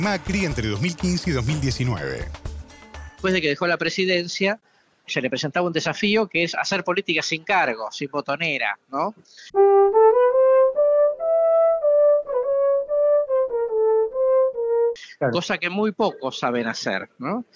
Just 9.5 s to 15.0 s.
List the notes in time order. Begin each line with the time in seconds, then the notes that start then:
9.54 G4
9.92 A4
10.11 B4
10.31 C5
10.75 D5
11.19 E5
11.81 D5
12.25 C#5
12.33 B4
12.43 C#5
12.88 D5
13.27 C5
13.50 A#4
13.68 A4
14.11 C5
14.53 A#4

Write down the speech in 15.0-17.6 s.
Cosa que muy pocos saben hacer, ¿no?